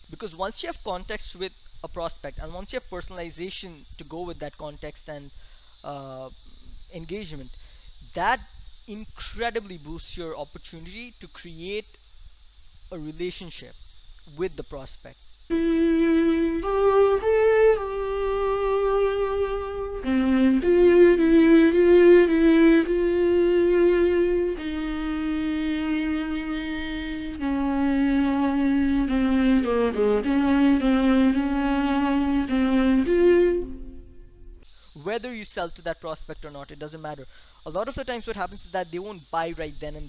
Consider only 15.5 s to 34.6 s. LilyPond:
\new Staff \with { instrumentName = "viola" } { \time 4/4 \tempo 4 = 106 e'2 g'4 a'4 | g'1 | c'4 f'4 e'4 f'4 | e'4 f'2. |
dis'1~ | dis'4 cis'2. | c'4 ais8 gis8 cis'4 c'4 | cis'2 c'4 f'4 | }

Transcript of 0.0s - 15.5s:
Because once you have context with a prospect and once you have personalization to go with that context and uh, engagement that incredibly boosts your opportunity to create a relationship with the prospect.